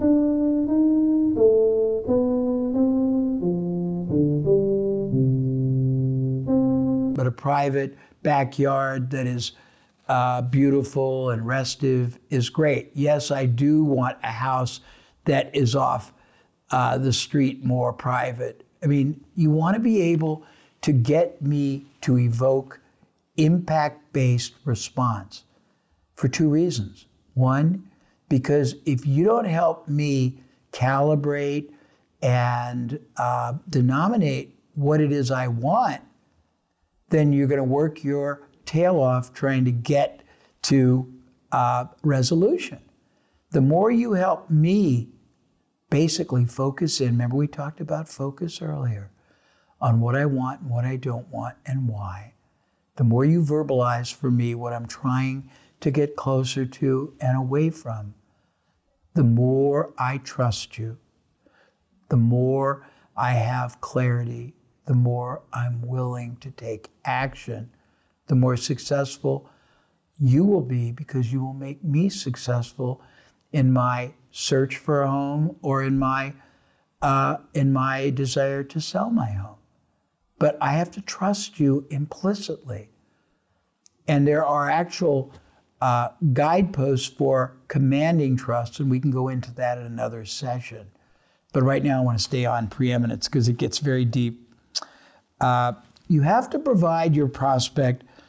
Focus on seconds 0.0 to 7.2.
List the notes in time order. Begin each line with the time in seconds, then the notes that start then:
0.00 D4
0.67 D#4
1.35 A3
2.07 B3
2.73 C4
3.41 F3
4.09 D3
4.44 G3
5.10 C3
6.46 C4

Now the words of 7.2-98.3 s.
but a private backyard that is uh, beautiful and restive is great. Yes, I do want a house that is off uh, the street more private. I mean, you want to be able to get me to evoke impact based response for two reasons. One, because if you don't help me calibrate and uh, denominate what it is I want, then you're going to work your tail off trying to get to uh, resolution. The more you help me basically focus in, remember we talked about focus earlier on what I want and what I don't want and why. The more you verbalize for me what I'm trying to get closer to and away from, the more I trust you, the more I have clarity, the more I'm willing to take action, the more successful you will be because you will make me successful in my search for a home or in my uh, in my desire to sell my home. But I have to trust you implicitly. And there are actual uh, guideposts for commanding trust, and we can go into that in another session. But right now, I want to stay on preeminence because it gets very deep. Uh, you have to provide your prospect